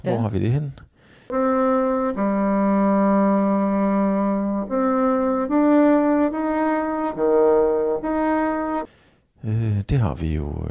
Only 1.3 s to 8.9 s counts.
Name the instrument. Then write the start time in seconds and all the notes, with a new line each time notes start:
bassoon
1.30 C4
2.16 G3
4.68 C4
5.48 D4
6.31 D#4
7.15 D#3
8.02 D#4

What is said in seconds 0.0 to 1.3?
Hvor ja. har vi det hen?